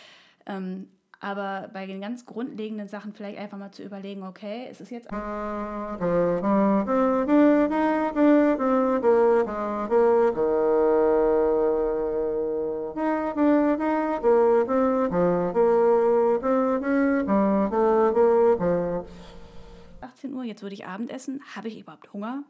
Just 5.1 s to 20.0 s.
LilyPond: \new Staff \with { instrumentName = "bassoon" } { \time 4/4 \tempo 4 = 138 gis2 f4 g4 | c'4 d'4 dis'4 d'4 | c'4 ais4 gis4 ais4 | dis1~ |
dis2 dis'4 d'4 | dis'4 ais4 c'4 f4 | ais2 c'4 cis'4 | g4 a4 ais4 f4 | }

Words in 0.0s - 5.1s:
Ähm, aber bei den ganz grundlegenden Sachen vielleicht einfach mal zu überlegen, okay, es ist jetzt